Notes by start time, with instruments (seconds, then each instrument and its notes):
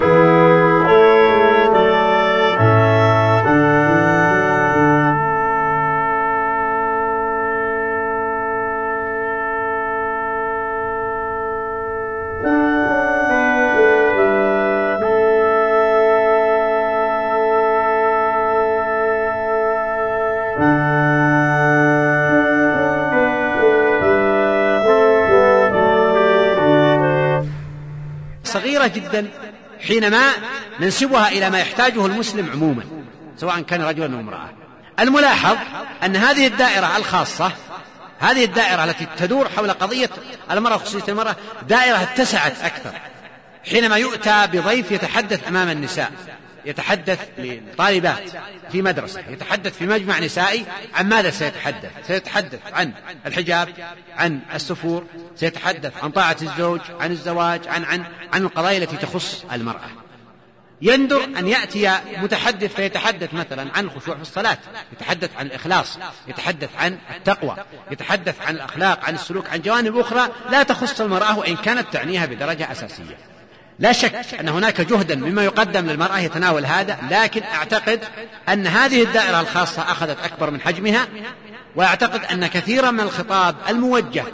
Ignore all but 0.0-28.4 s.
0.00 tuba E3, trombone B3, trumpet E4, clarinet G#4
0.84 trombone A3, tuba A3, clarinet C#5
1.29 tuba G#3
1.72 tuba F#3, trumpet A4, clarinet D5
2.56 tuba A2, trombone C#4, clarinet E5
3.44 tuba D3, trombone D4, clarinet F#5
3.85 tuba E3
4.28 tuba F#3
4.72 tuba D3
5.13 tuba A3, trombone C#4, clarinet E5
12.42 tuba D4, trombone D4, clarinet F#5
12.86 tuba C#4
13.29 tuba B3, trumpet B4
13.74 tuba A3
14.13 tuba G3, clarinet E5
14.98 tuba A3, trombone C#4, trumpet A4
20.55 tuba D3, trombone D4, clarinet F#5
22.29 tuba D4
22.73 tuba C#4
23.11 tuba B3, trumpet B4
23.57 tuba A3
24.00 tuba G3, clarinet E5
24.82 tuba A3, trombone C4, trumpet A4
25.27 tuba G3, trombone B3
25.70 tuba F#3, trombone A3, clarinet D5
26.14 trumpet G4
26.56 tuba D3, trombone D4, trumpet F#4
26.99 clarinet C5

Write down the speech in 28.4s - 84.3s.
صغيرة جدا حينما ننسبها إلى ما يحتاجه المسلم عموما سواء كان رجلا أو امرأة. الملاحظ أن هذه الدائرة الخاصة هذه الدائرة التي تدور حول قضية المرأة وخصوصية المرأة دائرة اتسعت أكثر حينما يؤتى بضيف يتحدث أمام النساء يتحدث لطالبات في مدرسة يتحدث في مجمع نسائي عن ماذا سيتحدث؟ سيتحدث عن الحجاب عن السفور سيتحدث عن طاعة الزوج عن الزواج عن عن عن القضايا التي تخص المرأة. يندر أن يأتي متحدث فيتحدث مثلا عن الخشوع في الصلاة يتحدث عن الإخلاص يتحدث عن التقوى يتحدث عن الأخلاق عن السلوك عن جوانب أخرى لا تخص المرأة وإن كانت تعنيها بدرجة أساسية. لا شك أن هناك جهدا مما يقدم للمرأة يتناول هذا لكن أعتقد أن هذه الدائرة الخاصة أخذت أكبر من حجمها وأعتقد أن كثيرا من الخطاب الموجه